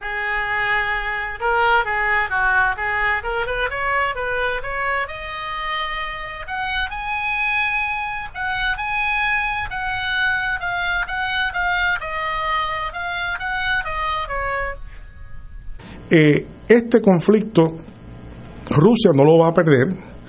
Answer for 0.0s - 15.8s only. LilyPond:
\new Staff \with { instrumentName = "oboe" } { \time 4/4 \tempo 4 = 130 gis'2. ais'4 | gis'4 fis'4 gis'4 ais'8 b'8 | cis''4 b'4 cis''4 dis''4~ | dis''2 fis''4 gis''4~ |
gis''2 fis''4 gis''4~ | gis''4 fis''2 f''4 | fis''4 f''4 dis''2 | f''4 fis''4 dis''4 cis''4 | }